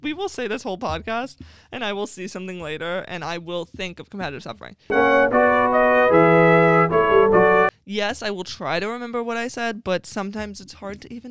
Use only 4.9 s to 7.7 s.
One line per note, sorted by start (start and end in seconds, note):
4.90 5.31 A#3
4.90 5.31 C#4
4.90 5.30 C#5
4.90 5.30 F#5
5.30 6.10 B3
5.30 6.09 F#4
5.30 6.89 B4
5.30 5.71 D5
5.72 6.12 D#5
6.09 6.90 E3
6.09 6.89 G#4
6.09 6.90 E5
6.89 7.10 A3
6.89 7.29 E4
6.89 7.69 A4
6.89 7.30 C#5
7.10 7.30 G3
7.32 7.69 F#3
7.32 7.69 F#4
7.32 7.69 D5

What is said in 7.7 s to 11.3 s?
Yes, I will try to remember what I said, but sometimes it's hard to even